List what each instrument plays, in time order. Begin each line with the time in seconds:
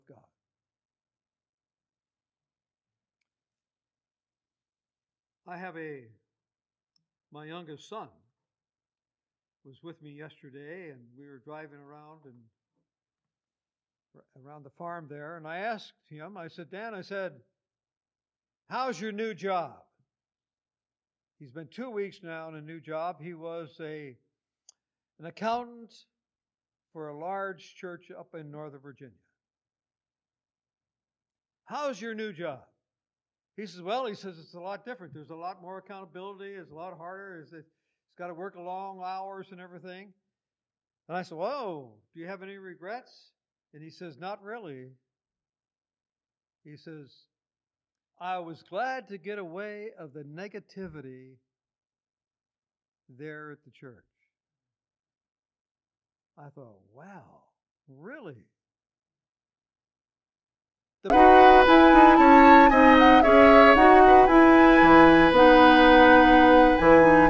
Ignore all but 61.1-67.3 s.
61.10 bassoon D#4, clarinet F#4, oboe B4, flute F#5
61.65 clarinet E4, bassoon E4, flute G#5
61.93 bassoon D#4
62.16 bassoon C#4, oboe C#5, flute A5
62.69 bassoon C4, clarinet D#4, oboe D#5, flute G#5
62.98 flute F#5
63.21 bassoon C#4, clarinet G#4, oboe C#5, flute E5
63.74 bassoon D#4, clarinet F#4, flute F#5
64.07 oboe B4
64.26 bassoon E4, clarinet E4, flute G#5
64.81 bassoon E3
65.31 bassoon B3, clarinet D#4, flute F#5
66.77 bassoon E3, clarinet E4, flute G#5
67.01 clarinet D#4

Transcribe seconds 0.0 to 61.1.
God. I have a, my youngest son was with me yesterday, and we were driving around and around the farm there, and I asked him, I said, Dan, I said, how's your new job? He's been two weeks now in a new job. He was a an accountant for a large church up in Northern Virginia. How's your new job? He says, Well, he says it's a lot different. There's a lot more accountability. It's a lot harder. It's, it's got to work long hours and everything. And I said, Whoa, do you have any regrets? And he says, Not really. He says, I was glad to get away of the negativity there at the church. I thought, wow, really? The